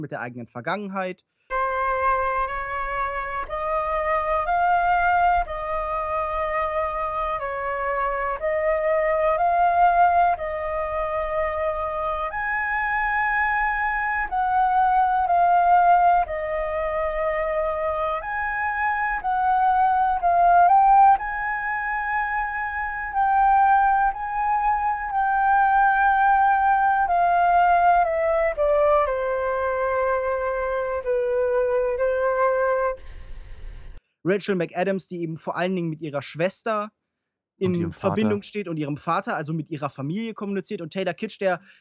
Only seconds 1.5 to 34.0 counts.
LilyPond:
\new Staff \with { instrumentName = "flute" } { \time 4/4 \tempo 4 = 61 c''4 cis''4 dis''4 f''4 | dis''2 cis''4 dis''4 | f''4 dis''2 gis''4~ | gis''4 fis''4 f''4 dis''4~ |
dis''4 gis''4 fis''4 f''8 g''8 | gis''2 g''4 gis''4 | g''2 f''4 e''8 d''8 | c''2 b'4 c''4 | }